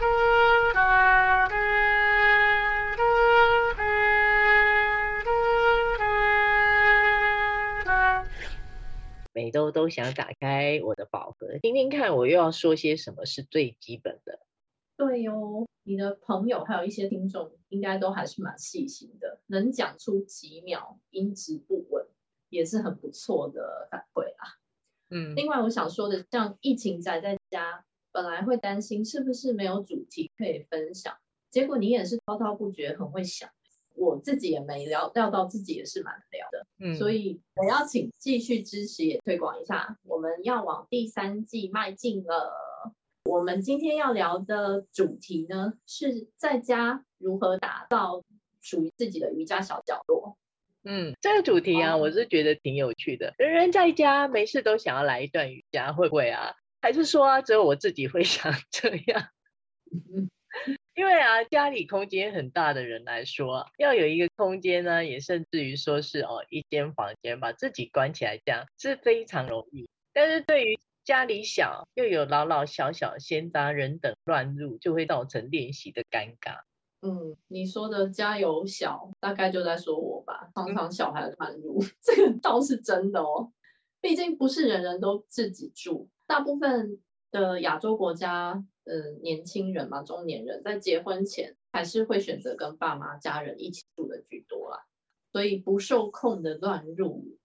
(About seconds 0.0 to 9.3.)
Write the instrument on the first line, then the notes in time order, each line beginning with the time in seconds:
oboe
0.00 A#4
0.74 F#4
1.49 G#4
2.98 A#4
3.77 G#4
5.25 A#4
5.98 G#4
7.85 F#4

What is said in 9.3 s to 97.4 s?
每周都想打开我的宝盒，听听看我又要说些什么是最基本的。对哦，你的朋友还有一些听众，应该都还是蛮细心的，能讲出几秒音质不稳，也是很不错的反馈。嗯，另外我想说的，像疫情宅在家，本来会担心是不是没有主题可以分享，结果你也是滔滔不绝，很会想，我自己也没料料到自己也是蛮聊的，嗯，所以我要请继续支持也推广一下，我们要往第三季迈进了。我们今天要聊的主题呢，是在家如何打造属于自己的瑜伽小角落。嗯，这个主题啊，我是觉得挺有趣的。人人在家没事都想要来一段瑜伽，会不会啊？还是说啊，只有我自己会 想这样？因为啊，家里空间很大的人来说，要有一个空间呢，也甚至于说是哦，一间房间把自己关起来，这样是非常容易。但是对于家里小又有老老小小闲杂人等乱入，就会造成练习的尴尬。嗯，你说的家有小，大概就在说我吧。常常小孩乱入， 这个倒是真的哦。毕竟不是人人都自己住，大部分的亚洲国家，嗯，年轻人嘛，中年人在结婚前还是会选择跟爸妈、家人一起住的居多啦。所以不受控的乱入。